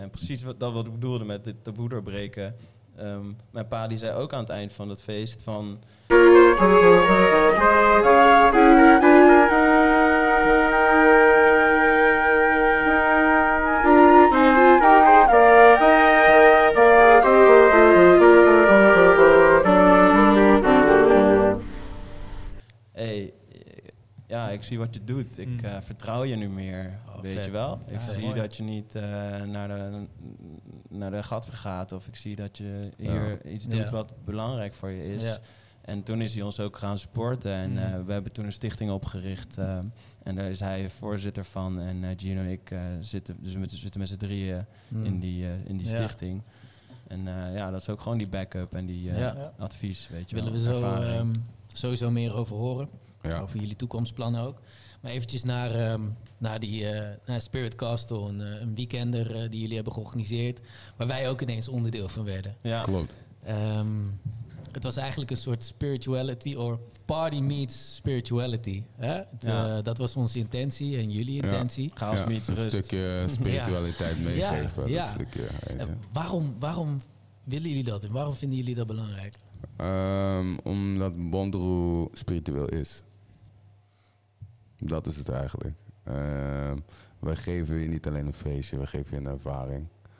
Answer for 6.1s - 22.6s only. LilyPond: <<
  \new Staff \with { instrumentName = "flute" } { \time 4/4 \tempo 4 = 124 cis''2 dis''2 | f''4 fis''4 gis''4 fis''4~ | fis''4. g''2~ g''8~ | g''2.~ g''8 gis''8 |
ais''4 gis''4 g''4 f''4 | g''2 f''4 dis''4~ | dis''4 d''2 c''4 | d''4 ais'4 a'8 g'4. | }
  \new Staff \with { instrumentName = "trumpet" } { \time 4/4 ais'8 c''8 cis''2 c''4 | cis''4 gis'8 ais'8 b'8 ais'4.~ | ais'1~ | ais'1~ |
ais'4 c''4 ais'8 c''8 d''4 | dis''2 d''4 c''4~ | c''4 ais'2. | a'4. g'8 fis'4 d'4 | }
  \new Staff \with { instrumentName = "viola" } { \time 4/4 f'4 gis'4 ais'4 gis'4~ | gis'4 e'4 f'4 dis'4~ | dis'1~ | dis'1 |
f'4 dis'8 f'8 g'8 gis'8 ais'4~ | ais'2~ ais'8 gis'8 g'4 | f'2 g'2 | d'2 c'8 ais4. | }
  \new Staff \with { instrumentName = "bassoon" } { \time 4/4 ais4 fis8 f8 fis8 dis8 gis4 | cis4 cis'4 d'4 dis'4~ | dis'4 dis2.~ | dis2 dis'2 |
d'4 c'4 dis'4 ais4 | dis'4 dis4 ais4 c'8 ais8 | a8 f8 ais8 a8 g8 f8 e4 | fis4 g4 d4 g,4 | }
>>